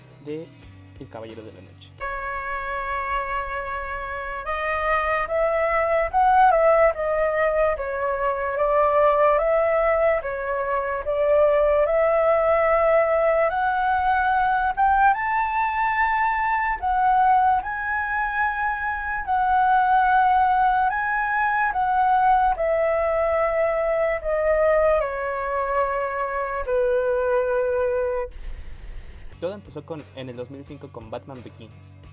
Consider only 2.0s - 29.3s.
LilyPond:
\new Staff \with { instrumentName = "flute" } { \time 4/4 \tempo 4 = 73 cis''2. dis''4 | e''4 fis''8 e''8 dis''4 cis''4 | d''4 e''4 cis''4 d''4 | e''2 fis''4. g''8 |
a''2 fis''4 gis''4~ | gis''4 fis''2 gis''4 | fis''4 e''2 dis''4 | cis''2 b'2 | }